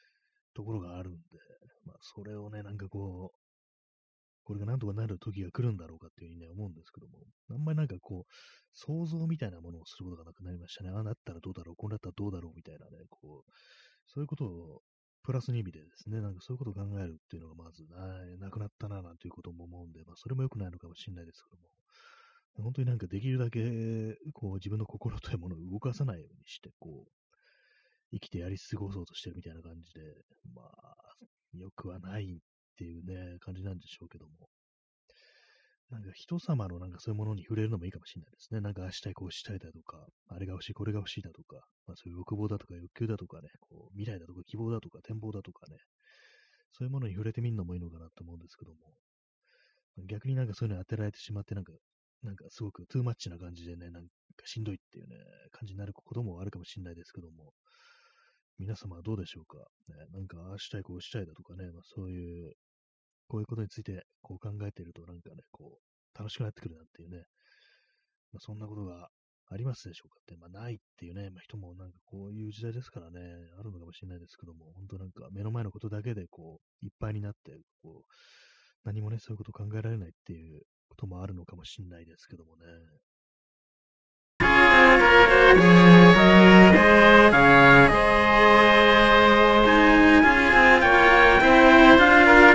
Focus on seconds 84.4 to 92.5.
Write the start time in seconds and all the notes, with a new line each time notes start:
84.40 C#4 F4 G#4 C#5
84.70 C4
84.99 A#3 A#4
85.27 F#4 C5
85.54 F3 G#4 C#5
86.13 F#3 A#4 D#5
86.73 G#3 G#4 C5
87.31 C#3 C#5 F5
87.88 G#3 C5 D#5
89.64 D#4 G#5
90.22 C#4 F4 G#4
90.52 C4
90.80 A#3 C#5 G5
91.40 C4 E4 C5
91.98 D4 F4 F5
92.25 A#4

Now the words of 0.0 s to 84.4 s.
ところがあるんで、まあ、それをね、なんかこう、これがなんとかなる時が来るんだろうかっていうふうにね、思うんですけども、あんまりなんかこう、想像みたいなものをすることがなくなりましたね。ああなったらどうだろう、こうなったらどうだろうみたいなね、こう、そういうことをプラスに意味でですね、なんかそういうことを考えるっていうのがまずななくなったな、なんていうことも思うんで、まあそれも良くないのかもしれないですけども、本当になんかできるだけ、こう自分の心というものを動かさないようにして、こう、生きてやり過ごそうとしてるみたいな感じで、まあ、良くはないっていうね、感じなんでしょうけども。なんか人様のなんかそういうものに触れるのもいいかもしれないですね。なんかああしたい、こうしたいだとか、あれが欲しい、これが欲しいだとか、まあそういう欲望だとか欲求だとかね、こう未来だとか希望だとか展望だとかね、そういうものに触れてみるのもいいのかなと思うんですけども、逆になんかそういうのに当てられてしまって、なんか、なんかすごくトゥーマッチな感じでね、なんかしんどいっていうね、感じになることもあるかもしれないですけども、皆様はどうでしょうか、ね、なんかああしたい、こうしたいだとかね、まあそういうこういうことについてこう考えているとなんかね、こう、楽しくなってくるなっていうね、まあ、そんなことがありますでしょうかって、まあないっていうね、まあ人もなんかこういう時代ですからね、あるのかもしれないですけども、本当なんか目の前のことだけでこう、いっぱいになって、こう、何もね、そういうこと考えられないっていうこともあるのかもしれないですけどもね。